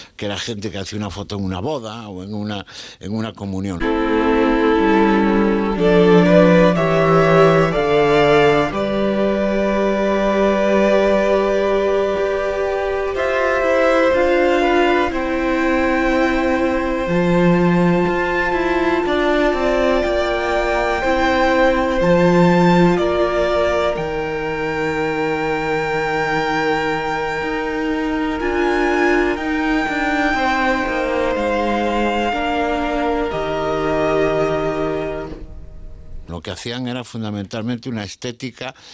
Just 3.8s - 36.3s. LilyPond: <<
  \new Staff \with { instrumentName = "violin" } { \time 4/4 \tempo 4 = 61 a'2 d''4 e''4 | f''4 d''2.~ | d''4. e''4 f''4 g''8~ | g''4. a''2~ a''8~ |
a''8 g''2 a''4 d''8~ | d''8 g''2.~ g''8~ | g''4 gis''4 g''2 | f''2 dis''2 | }
  \new Staff \with { instrumentName = "violin" } { \time 4/4 e'2 a'8 b'8 cis''4 | d''4 b'2.~ | b'4. c''4. b'8 c''8~ | c''2.~ c''8 d''8~ |
d''4. c''2 ais'8~ | ais'1~ | ais'2. c''4~ | c''4 ais'2. | }
  \new Staff \with { instrumentName = "viola" } { \time 4/4 c'4 cis'4 d'4 g'4 | a'4 g'2.~ | g'2~ g'8 f'4 e'8~ | e'4. f'2~ f'8~ |
f'4. e'4 f'4.~ | f'8 dis'2.~ dis'8~ | dis'4 f'4 dis'2~ | dis'4 d'4 g'2 | }
  \new Staff \with { instrumentName = "cello" } { \time 4/4 a4 g4 f4 e4 | d4 g2.~ | g8 g'4 f'8 e'8 d'4 c'8~ | c'4. f4 f'8 e'8 d'8 |
c'8 ais4 c'4 f4 ais8~ | ais8 dis2.~ dis8 | dis'4 d'4 dis'8 d'8 c'8 ais8 | gis4 ais4 dis2 | }
>>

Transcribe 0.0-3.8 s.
que la gente que hacía una foto en una boda o en una, en una comunión.